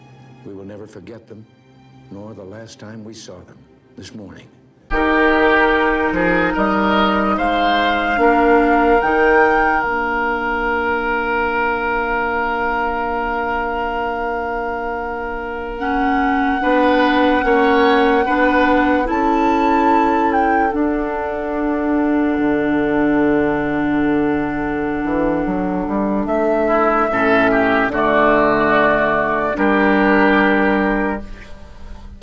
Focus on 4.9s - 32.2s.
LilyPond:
<<
  \new Staff \with { instrumentName = "flute" } { \time 4/4 \tempo 4 = 73 ais'2 dis''4 f''4~ | f''4 g''4 f''2~ | f''1~ | f''4~ f''16 fis''2~ fis''8.~ |
fis''4~ fis''16 a''4. g''8 fis''8.~ | fis''1~ | fis''2 e''2 | d''2 ais'2 | }
  \new Staff \with { instrumentName = "oboe" } { \time 4/4 g'4. gis'8 ais'4 c''4 | ais'1~ | ais'1~ | ais'2~ ais'16 b'4 cis''8.~ |
cis''16 b'4 a'2~ a'8.~ | a'1~ | a'2~ a'8 e'8 a'8 g'8 | fis'2 g'2 | }
  \new Staff \with { instrumentName = "clarinet" } { \time 4/4 dis'1 | d'4 dis'4 d'2~ | d'1~ | d'4~ d'16 cis'4 d'4 cis'8.~ |
cis'16 d'4 e'2 d'8.~ | d'1~ | d'2. cis'4 | a2 d'2 | }
  \new Staff \with { instrumentName = "bassoon" } { \time 4/4 dis4. f8 g4 gis4 | ais4 dis4 ais2~ | ais1~ | ais2~ ais16 b4 ais8.~ |
ais16 b4 cis'2 d'8.~ | d'4~ d'16 d2~ d8.~ | d8 e8 fis8 g8 a4 a,4 | d2 g2 | }
>>